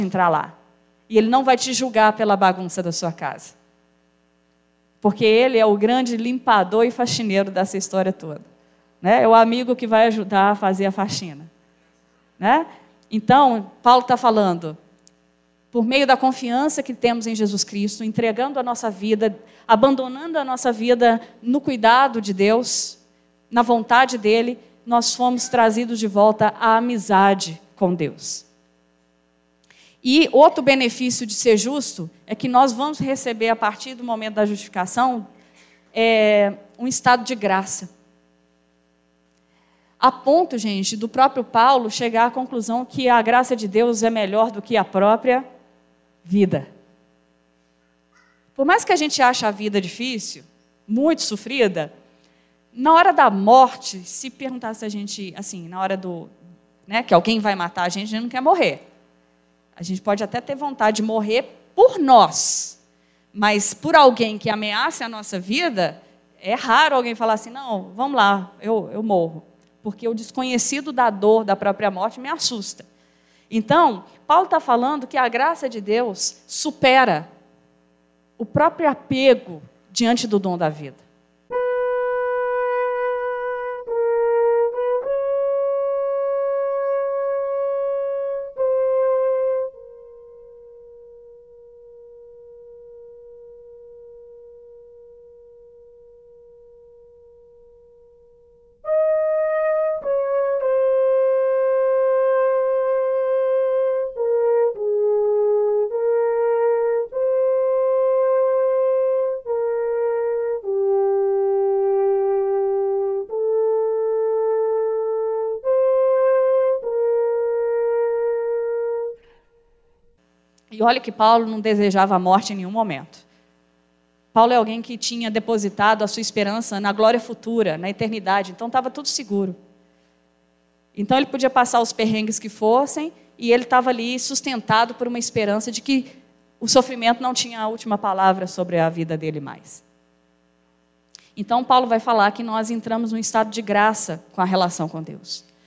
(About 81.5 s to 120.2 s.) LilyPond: \new Staff \with { instrumentName = "horn" } { \time 4/4 \tempo 4 = 51 b'2 ais'8. b'16 cis''4~ | cis''2 c''4 ais'4~ | ais'1~ | ais'2~ ais'8. dis''4 cis''16~ |
cis''16 c''2. ais'8 gis'16~ | gis'8. ais'4 c''2 ais'16~ | ais'8. g'2~ g'16 a'4~ | a'4 c''4 ais'2 | }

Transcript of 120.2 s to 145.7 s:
E olha que Paulo não desejava a morte em nenhum momento. Paulo é alguém que tinha depositado a sua esperança na glória futura, na eternidade, então estava tudo seguro. Então ele podia passar os perrengues que fossem, e ele estava ali sustentado por uma esperança de que o sofrimento não tinha a última palavra sobre a vida dele mais. Então, Paulo vai falar que nós entramos num estado de graça com a relação com Deus.